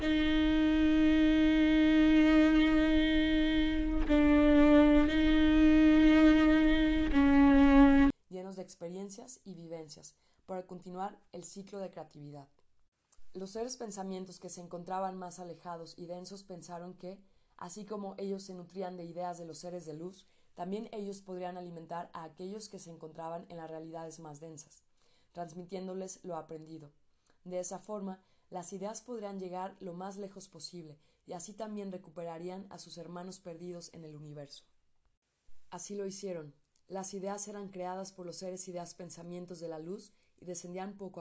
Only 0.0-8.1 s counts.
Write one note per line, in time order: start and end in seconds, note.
0.00 4.07 D#4
4.08 5.08 D4
5.08 7.11 D#4
7.12 8.10 C#4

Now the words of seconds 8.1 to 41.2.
llenos de experiencias y vivencias, para continuar el ciclo de creatividad. Los seres pensamientos que se encontraban más alejados y densos pensaron que, así como ellos se nutrían de ideas de los seres de luz, también ellos podrían alimentar a aquellos que se encontraban en las realidades más densas, transmitiéndoles lo aprendido. De esa forma, las ideas podrían llegar lo más lejos posible y así también recuperarían a sus hermanos perdidos en el universo. Así lo hicieron. Las ideas eran creadas por los seres ideas pensamientos de la luz y descendían poco